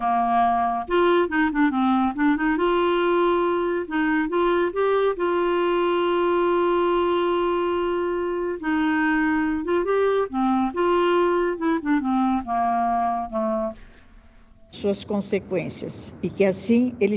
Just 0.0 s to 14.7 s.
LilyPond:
\new Staff \with { instrumentName = "clarinet" } { \time 4/4 \tempo 4 = 140 ais2 f'4 dis'8 d'8 | c'4 d'8 dis'8 f'2~ | f'4 dis'4 f'4 g'4 | f'1~ |
f'1 | dis'2~ dis'8 f'8 g'4 | c'4 f'2 e'8 d'8 | c'4 ais2 a4 | }